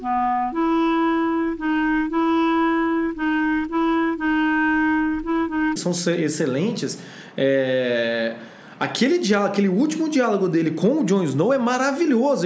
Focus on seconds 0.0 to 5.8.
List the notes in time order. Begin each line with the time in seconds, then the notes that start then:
0.00 B3
0.52 E4
1.57 D#4
2.09 E4
3.14 D#4
3.69 E4
4.17 D#4
5.23 E4
5.48 D#4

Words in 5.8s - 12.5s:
são excelentes. É, Aquele diálogo, aquele último diálogo dele com o Jon Snow é maravilhoso.